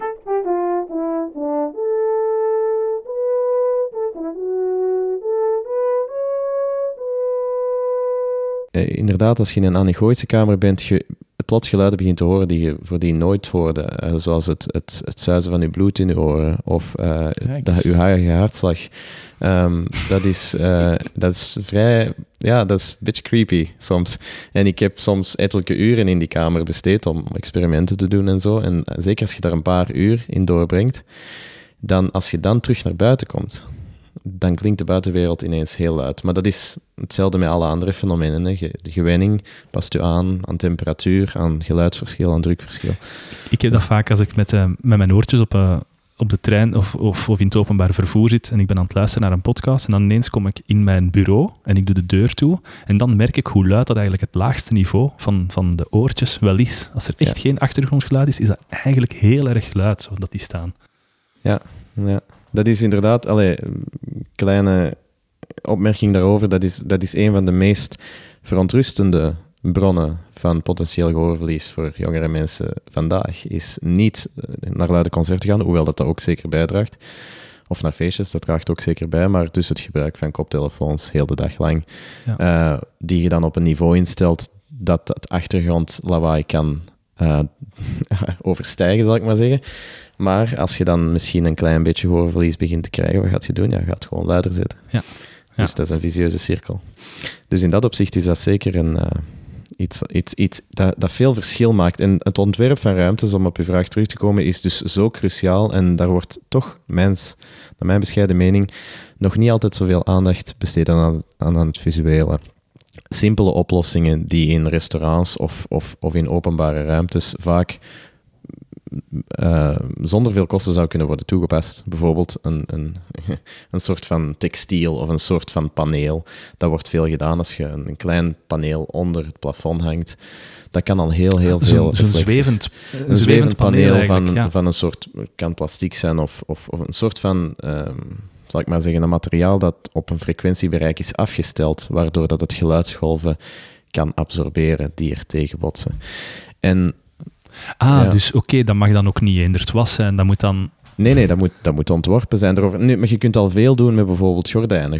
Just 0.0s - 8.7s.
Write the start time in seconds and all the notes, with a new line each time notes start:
0.00 A4
0.25 G4
0.44 F4
0.89 E4
1.34 D4
1.74 A4
3.05 B4
3.92 A4
4.15 E4
4.34 F#4
5.21 A4
5.65 B4
6.08 C#5
6.97 B4